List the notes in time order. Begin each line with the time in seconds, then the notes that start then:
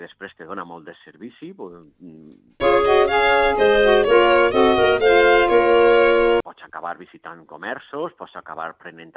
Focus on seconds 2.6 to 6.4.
2.60 C#4 F4 G#4 C#5
2.84 F#4 D#5
3.07 G#4 C#5 F5
3.57 G#3 C5 D#5
3.82 F#4
4.03 A#3 F4 A#4 C#5
4.51 C4 F#4 A4 D#5
4.76 A#3 A#4
4.99 A3 F4 C5 F5
5.48 A#3 A#4 C#5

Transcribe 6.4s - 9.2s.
pots acabar visitant comerços, pots acabar prenent